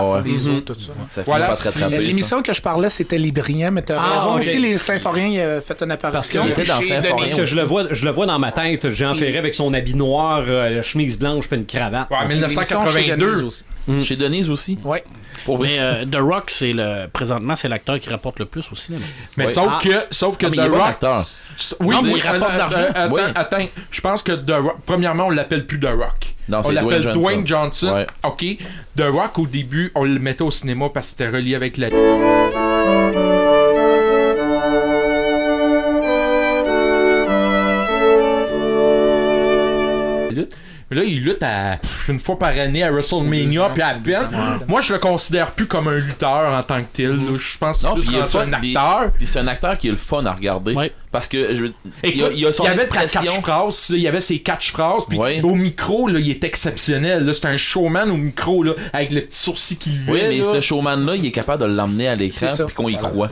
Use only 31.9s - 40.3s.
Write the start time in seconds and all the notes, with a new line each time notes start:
31.90 A2 C#4 E4 A4
32.18 D4 B4
32.51 A3 E4 A4 C#5
32.83 G3
33.12 F#3 D4 D5
33.43 D3
33.74 A3 E5
34.05 C#4
34.34 D3 D4 F#5
35.45 D4
36.01 B3 B4 G5
36.65 A3 F#4 F#5
37.25 G3 B4 E5
37.87 A3 C#4 A4
38.19 D5
38.48 D3 A3 F#4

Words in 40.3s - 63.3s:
lutte. Mais là, il lutte à, une fois par année à WrestleMania, puis à peine. Moi, je le considère plus comme un lutteur en tant que tel. Je pense que c'est un acteur. Puis c'est un acteur qui est le fun à regarder. Ouais. Parce que je veux- il, Écoute, y a, il y a son il y avait là, il y avait ses catchphrases, puis Ouais. au micro, là, il est exceptionnel. là. C'est un showman au micro, là, avec le petit sourcil qui levait. Oui, mais là. ce showman-là, il est capable de l'emmener à l'écran puis qu'on y croit.